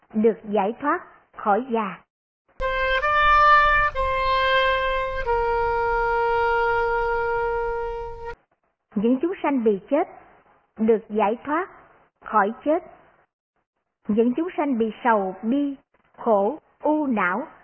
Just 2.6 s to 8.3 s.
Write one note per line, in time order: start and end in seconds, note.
2.60 3.01 C5
3.01 3.90 D5
3.94 5.25 C5
5.25 8.34 A#4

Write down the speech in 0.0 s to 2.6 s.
được giải thoát khỏi già.